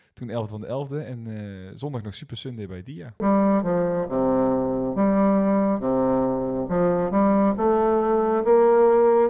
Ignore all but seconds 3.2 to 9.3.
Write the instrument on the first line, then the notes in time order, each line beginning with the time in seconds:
bassoon
3.20 G3
3.63 F3
4.09 C3
4.95 G3
5.79 C3
6.69 F3
7.11 G3
7.57 A3
8.44 A#3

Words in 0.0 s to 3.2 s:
Toen 11 van de 11e en eh, zondag nog Super Sunday bij Dia.